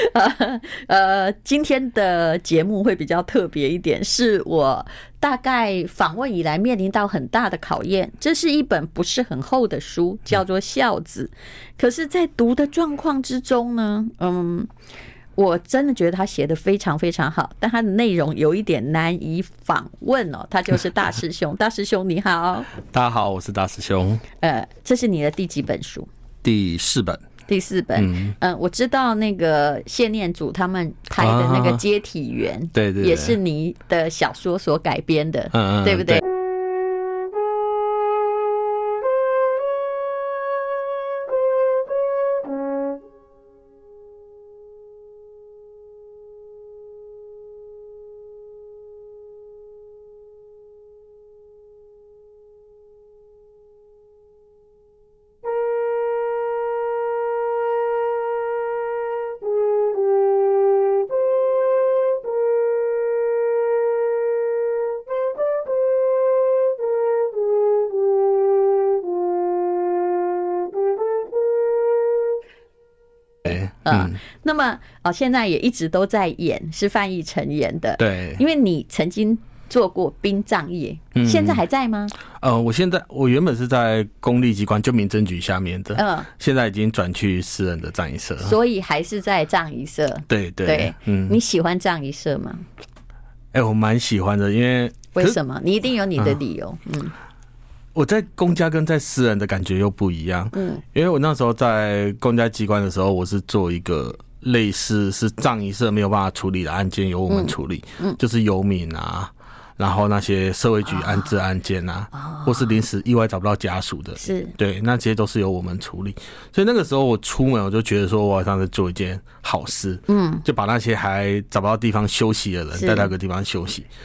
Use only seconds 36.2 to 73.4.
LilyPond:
\new Staff \with { instrumentName = "horn" } { \time 4/4 \tempo 4 = 53 fis'4 gis'4. c''8 cis''4~ | cis''8 c''8 cis''8 cis'8 gis'2~ | gis'1~ | gis'1~ |
gis'4 ais'2.~ | ais'8 gis'8 g'4 c''4 ais'4~ | ais'4. c''16 d''16 c''4 ais'8 gis'8 | g'4 f'4. g'16 a'16 ais'4 | }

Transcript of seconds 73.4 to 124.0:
对嗯。那么哦，现在也一直都在演，是范逸臣演的，对，因为你曾经。做过殡葬业，现在还在吗？嗯、呃，我现在我原本是在公立机关，就民政局下面的，嗯，现在已经转去私人的葬仪社，所以还是在葬仪社。对对对，嗯，你喜欢葬仪社吗？哎、欸，我蛮喜欢的，因为为什么？你一定有你的理由。嗯，嗯我在公家跟在私人的感觉又不一样。嗯，因为我那时候在公家机关的时候，我是做一个类似是葬仪社没有办法处理的案件，由我们处理，嗯，嗯就是游民啊。然后那些社会局安置案件啊，或是临时意外找不到家属的，是对，那这些都是由我们处理。所以那个时候我出门，我就觉得说，我好像在做一件好事，嗯，就把那些还找不到地方休息的人带到个地方休息。